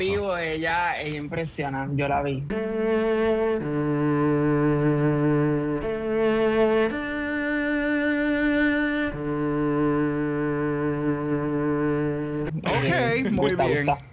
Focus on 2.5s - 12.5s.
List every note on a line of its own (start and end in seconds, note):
2.50 3.60 A3
3.60 5.81 D3
5.81 6.90 A3
6.90 9.12 D4
9.12 12.45 D3